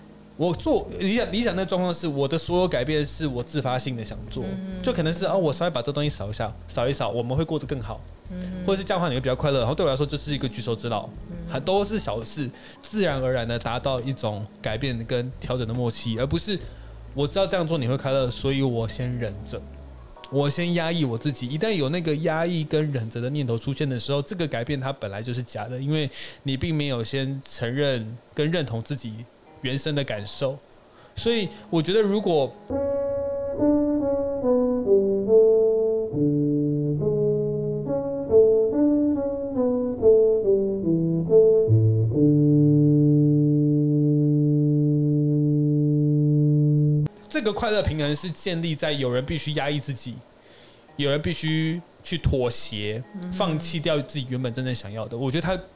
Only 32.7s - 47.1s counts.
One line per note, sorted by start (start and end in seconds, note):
32.70 33.56 C#4
33.58 33.99 D4
33.99 34.42 C#4
34.42 34.85 B3
34.85 35.26 G3
35.26 36.12 A3
36.13 36.99 D3
37.00 37.85 G#3
37.85 38.28 C#4
38.29 38.72 A3
38.72 39.14 D4
39.14 39.55 C#4
39.55 39.97 B3
40.01 40.43 A3
40.43 40.82 G3
40.82 41.25 E3
41.29 41.67 A3
41.67 42.10 A2
42.13 47.06 D3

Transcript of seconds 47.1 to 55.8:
这个快乐平衡是建立在有人必须压抑自己，有人必须去妥协、放弃掉自己原本真正想要的，我觉得他